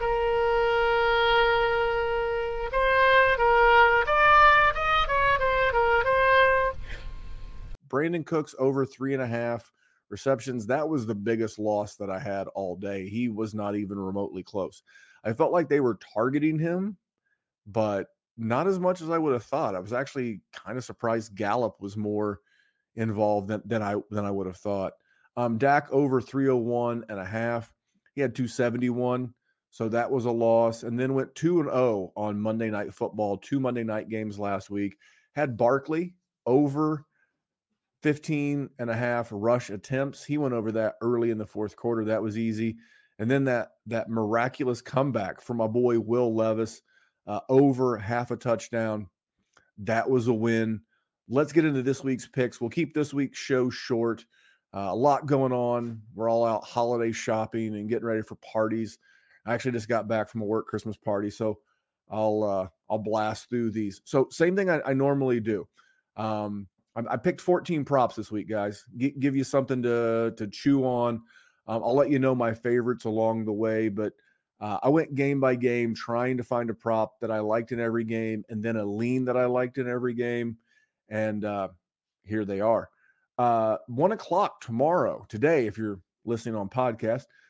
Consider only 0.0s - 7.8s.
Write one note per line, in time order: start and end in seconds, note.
0.00 2.70 A#4
2.72 3.37 C5
3.37 4.05 A#4
4.06 4.73 D5
4.74 5.07 D#5
5.07 5.39 C#5
5.39 5.72 C5
5.72 6.04 A#4
6.04 6.71 C5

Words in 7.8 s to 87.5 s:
Brandin Cooks over three and a half receptions. That was the biggest loss that I had all day. He was not even remotely close. I felt like they were targeting him, but not as much as I would have thought. I was actually kind of surprised Gallup was more involved than, than I than I would have thought. Um, Dak over 301 and a half. He had 271. So that was a loss. And then went 2 and 0 on Monday Night Football, two Monday night games last week. Had Barkley over 15 and a half rush attempts. He went over that early in the fourth quarter. That was easy. And then that that miraculous comeback from my boy Will Levis uh, over half a touchdown. That was a win. Let's get into this week's picks. We'll keep this week's show short. Uh, a lot going on. We're all out holiday shopping and getting ready for parties. I actually just got back from a work Christmas party, so I'll uh, I'll blast through these. So same thing I, I normally do. Um, I, I, picked 14 props this week, guys. G- give you something to to chew on. Um, I'll let you know my favorites along the way, but uh, I went game by game trying to find a prop that I liked in every game, and then a lean that I liked in every game, and uh, here they are. Uh, one o'clock tomorrow, today, if you're listening on podcast.